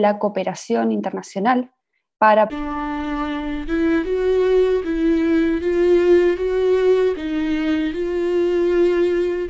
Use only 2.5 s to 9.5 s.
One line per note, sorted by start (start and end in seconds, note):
2.50 3.67 D4
3.68 4.04 E4
4.04 4.82 F#4
4.84 5.61 E4
5.61 6.36 F4
6.36 7.14 F#4
7.16 7.93 D#4
7.93 9.48 F4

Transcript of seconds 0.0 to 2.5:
la cooperación internacional para